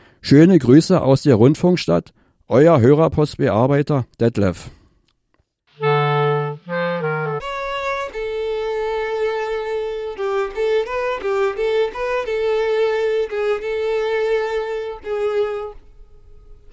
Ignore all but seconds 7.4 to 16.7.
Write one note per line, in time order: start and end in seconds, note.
7.40 8.09 C#5
8.12 10.16 A4
10.16 10.51 G4
10.55 10.85 A4
10.85 11.20 B4
11.22 11.56 G4
11.56 11.91 A4
11.93 12.25 B4
12.25 13.29 A4
13.29 13.61 G#4
13.61 14.99 A4
15.04 15.73 G#4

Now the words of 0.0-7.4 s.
Schöne Grüße aus der Rundfunkstadt, euer Hörerpostbearbeiter Detlef.